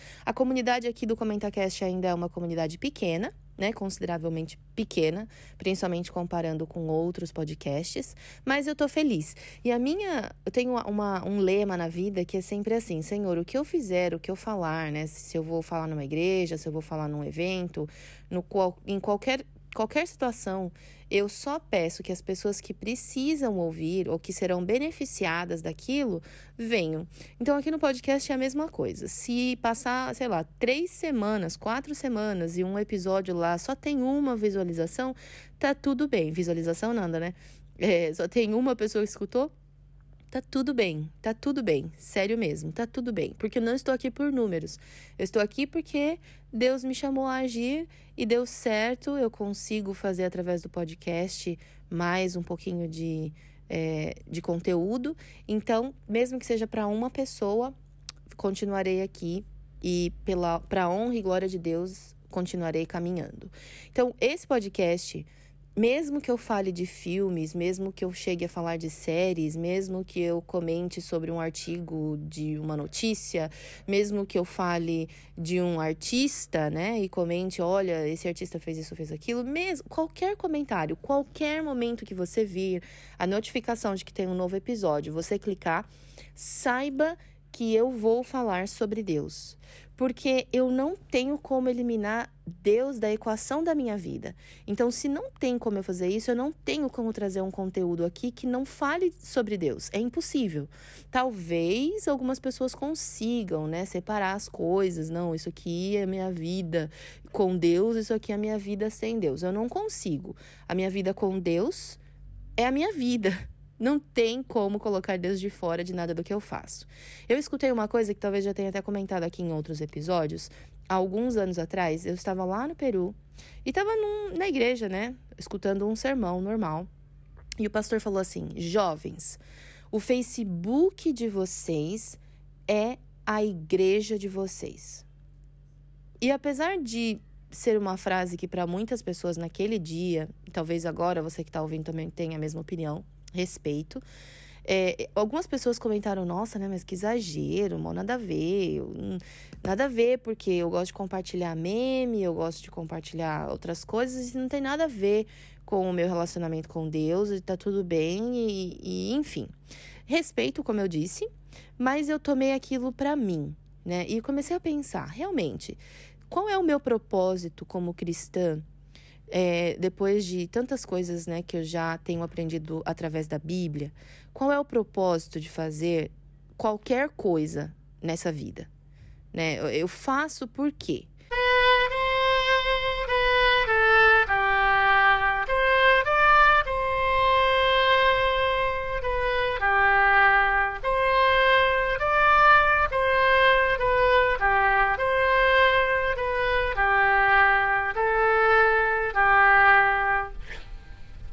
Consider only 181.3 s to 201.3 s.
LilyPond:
\new Staff \with { instrumentName = "oboe" } { \time 4/4 \tempo 4 = 101 b'4 c''2 b'4 | a'4 g'2 c''4 | d''4 c''2.~ | c''4 b'4 g'2 |
c''2 d''4. c''8~ | c''4 b'4 g'4 c''4~ | c''4 b'4 g'2 | a'2 g'2 | }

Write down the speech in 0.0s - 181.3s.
A comunidade aqui do ComentaCast ainda é uma comunidade pequena, né, consideravelmente pequena, principalmente comparando com outros podcasts, mas eu tô feliz. E a minha, eu tenho uma, um lema na vida que é sempre assim, Senhor, o que eu fizer, o que eu falar, né, se eu vou falar numa igreja, se eu vou falar num evento, no qual, em qualquer qualquer situação, eu só peço que as pessoas que precisam ouvir ou que serão beneficiadas daquilo venham. Então, aqui no podcast é a mesma coisa. Se passar, sei lá, três semanas, quatro semanas e um episódio lá só tem uma visualização, tá tudo bem. Visualização nada, né? É, só tem uma pessoa que escutou, Tá tudo bem, tá tudo bem, sério mesmo, tá tudo bem, porque eu não estou aqui por números. Eu estou aqui porque Deus me chamou a agir e deu certo. Eu consigo fazer através do podcast mais um pouquinho de, é, de conteúdo. Então, mesmo que seja para uma pessoa, continuarei aqui e pela para honra e glória de Deus continuarei caminhando. Então, esse podcast mesmo que eu fale de filmes, mesmo que eu chegue a falar de séries, mesmo que eu comente sobre um artigo de uma notícia, mesmo que eu fale de um artista, né, e comente, olha, esse artista fez isso, fez aquilo, mesmo qualquer comentário, qualquer momento que você vir a notificação de que tem um novo episódio, você clicar, saiba eu vou falar sobre Deus, porque eu não tenho como eliminar Deus da equação da minha vida. Então, se não tem como eu fazer isso, eu não tenho como trazer um conteúdo aqui que não fale sobre Deus. É impossível. Talvez algumas pessoas consigam, né, separar as coisas. Não, isso aqui é minha vida com Deus, isso aqui é minha vida sem Deus. Eu não consigo. A minha vida com Deus é a minha vida. Não tem como colocar Deus de fora de nada do que eu faço. Eu escutei uma coisa que talvez já tenha até comentado aqui em outros episódios. Há alguns anos atrás, eu estava lá no Peru e estava na igreja, né? Escutando um sermão normal. E o pastor falou assim: Jovens, o Facebook de vocês é a igreja de vocês. E apesar de ser uma frase que para muitas pessoas naquele dia, talvez agora você que está ouvindo também tenha a mesma opinião, respeito. É, algumas pessoas comentaram, nossa, né, mas que exagero, mal nada a ver, nada a ver, porque eu gosto de compartilhar meme, eu gosto de compartilhar outras coisas e não tem nada a ver com o meu relacionamento com Deus, e tá tudo bem, e, e enfim. Respeito, como eu disse, mas eu tomei aquilo para mim, né, e comecei a pensar, realmente, qual é o meu propósito como cristã é, depois de tantas coisas né, que eu já tenho aprendido através da Bíblia, qual é o propósito de fazer qualquer coisa nessa vida? Né? Eu faço por quê?